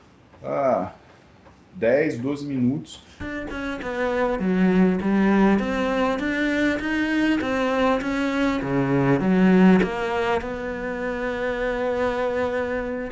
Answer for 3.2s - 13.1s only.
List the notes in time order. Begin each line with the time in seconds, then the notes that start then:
3.20 D4
3.50 C#4
3.81 B3
4.39 F#3
5.01 G3
5.59 C4
6.19 D4
6.79 D#4
7.41 C4
8.01 C#4
8.62 C#3
9.20 F#3
9.82 A#3
10.41 B3